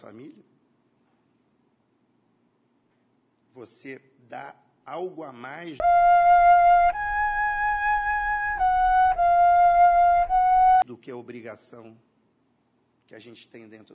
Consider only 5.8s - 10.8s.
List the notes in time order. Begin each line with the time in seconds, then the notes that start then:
5.80 F5
6.92 G#5
8.58 F#5
9.15 F5
10.26 F#5